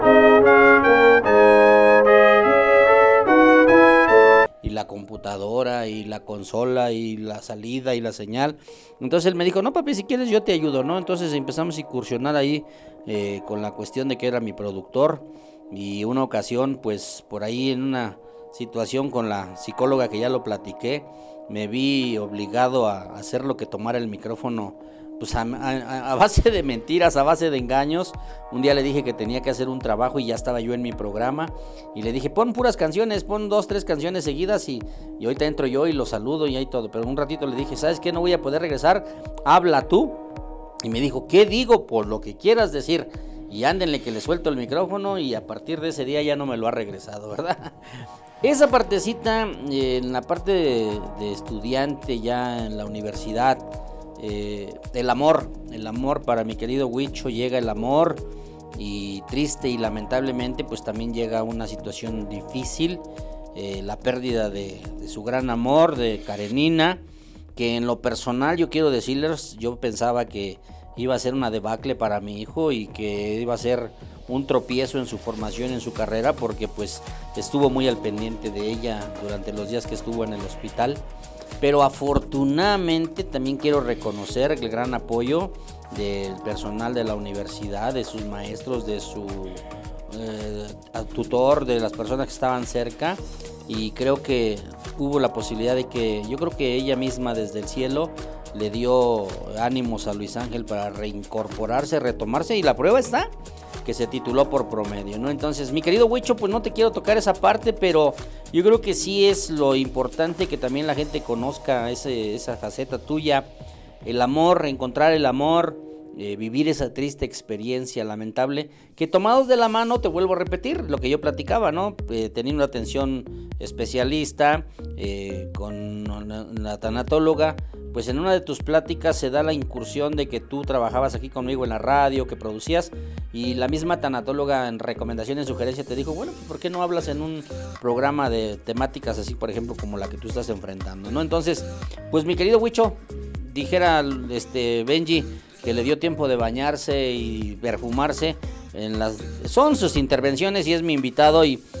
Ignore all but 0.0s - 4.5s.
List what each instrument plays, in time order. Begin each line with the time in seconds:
0.00 tuba C4, trombone D#4, horn G#4, trumpet D#5
0.40 tuba C#4, trombone C#4, trumpet F5
0.82 tuba A#3, horn A#4, trumpet G5
1.23 tuba G#3, trombone D#4, horn C5, trumpet G#5
2.04 trombone G#4, trumpet D#5
2.43 tuba C#4, trumpet E5
2.49 horn C#5
2.86 trombone A4
3.26 tuba D#4, trombone F#4, horn B4, trumpet F#5
3.67 trombone E4, tuba E4, trumpet G#5
4.07 tuba A3, horn C#5, trumpet A5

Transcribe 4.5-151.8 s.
y la computadora y la consola y la salida y la señal. Entonces él me dijo, no papi, si quieres yo te ayudo, ¿no? Entonces empezamos a incursionar ahí eh, con la cuestión de que era mi productor y una ocasión, pues por ahí en una situación con la psicóloga que ya lo platiqué, me vi obligado a hacer lo que tomara el micrófono pues a, base de mentiras, a base de engaños. Un día le dije que tenía que hacer un trabajo y ya estaba yo en mi programa. Y le dije, pon puras canciones, pon dos, tres canciones seguidas y, y ahorita entro yo y lo saludo y ahí todo. Pero un ratito le dije, ¿sabes qué? No voy a poder regresar, habla tú. Y me dijo, ¿qué digo? Por lo que quieras decir. Y ándenle que le suelto el micrófono y a partir de ese día ya no me lo ha regresado, ¿verdad? Esa partecita, eh, en la parte de, estudiante ya en la universidad, eh, el amor, el amor para mi querido Huicho llega el amor y triste y lamentablemente pues también llega una situación difícil, eh, la pérdida de su gran amor, de Karenina, que en lo personal yo quiero decirles, yo pensaba que iba a ser una debacle para mi hijo y que iba a ser un tropiezo en su formación, en su carrera, porque pues estuvo muy al pendiente de ella durante los días que estuvo en el hospital. Pero afortunadamente también quiero reconocer el gran apoyo del personal de la universidad, de sus maestros, de su eh, tutor, de las personas que estaban cerca. Y creo que hubo la posibilidad de que, yo creo que ella misma desde el cielo le dio ánimos a Luis Ángel para reincorporarse, retomarse. Y la prueba está que se tituló por promedio, ¿no? Entonces, mi querido Huicho, pues no te quiero tocar esa parte, pero yo creo que sí es lo importante que también la gente conozca ese, esa faceta tuya, el amor, encontrar el amor, eh, vivir esa triste experiencia lamentable, que tomados de la mano, te vuelvo a repetir, lo que yo platicaba, ¿no? Eh, teniendo una atención especialista, eh, con una, tanatóloga, pues pues en una de tus pláticas se da la incursión de que tú trabajabas aquí conmigo en la radio, que producías, y la misma tanatóloga en recomendación, en sugerencia, te dijo, bueno, ¿por qué no hablas en un programa de temáticas así, por ejemplo, como la que tú estás enfrentando, ¿no? Entonces, pues mi querido Huicho, dijera este Benji que le dio tiempo de bañarse y perfumarse, en las son sus intervenciones y es mi invitado y